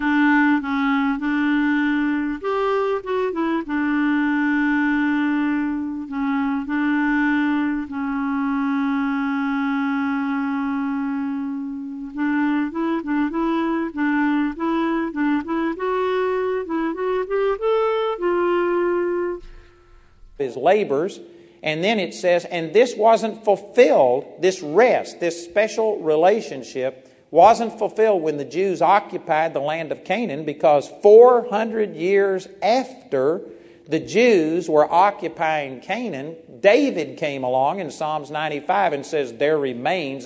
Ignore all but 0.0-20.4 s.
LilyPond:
\new Staff \with { instrumentName = "clarinet" } { \time 4/4 \tempo 4 = 99 d'4 cis'4 d'2 | g'4 fis'8 e'8 d'2~ | d'2 cis'4 d'4~ | d'4 cis'2.~ |
cis'1 | d'4 e'8 d'8 e'4 d'4 | e'4 d'8 e'8 fis'4. e'8 | fis'8 g'8 a'4 f'2 | }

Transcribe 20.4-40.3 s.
his labors. And then it says, And this wasn't fulfilled, this rest, this special relationship wasn't fulfilled when the Jews occupied the land of Canaan because 400 years after the Jews were occupying Canaan, David came along in Psalms 95 and says, There remains